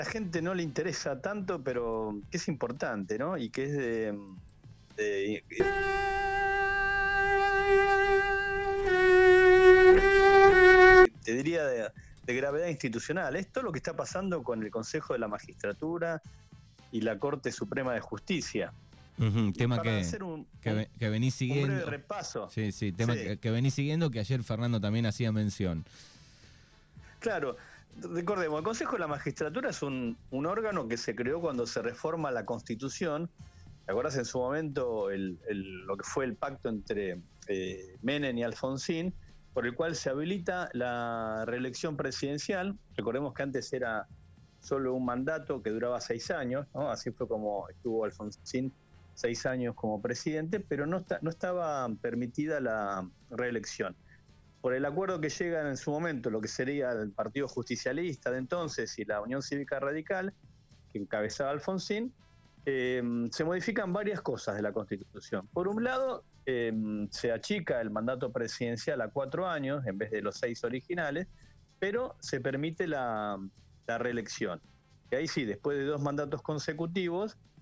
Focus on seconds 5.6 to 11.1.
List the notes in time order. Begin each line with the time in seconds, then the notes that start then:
5.60 G4
8.86 F#4
9.97 G4
10.51 F#4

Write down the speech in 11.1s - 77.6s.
te diría, de, gravedad institucional. Esto es lo que está pasando con el Consejo de la Magistratura y la Corte Suprema de Justicia. tema que, que, venís siguiendo. Un repaso. Sí, sí, tema Que, que venís siguiendo, que ayer Fernando también hacía mención. Claro, recordemos, el Consejo de la Magistratura es un, órgano que se creó cuando se reforma la Constitución. ¿Te acuerdas en su momento lo que fue el pacto entre eh, Menem y Alfonsín, por el cual se habilita la reelección presidencial? Recordemos que antes era solo un mandato que duraba seis años, ¿no? así fue como estuvo Alfonsín seis años como presidente, pero no, no estaba permitida la reelección por el acuerdo que llegan en su momento lo que sería el Partido Justicialista de entonces y la Unión Cívica Radical, que encabezaba Alfonsín, eh, se modifican varias cosas de la Constitución. Por un lado, eh, se achica el mandato presidencial a cuatro años en vez de los seis originales, pero se permite la, la reelección. Y ahí sí, después de dos mandatos consecutivos,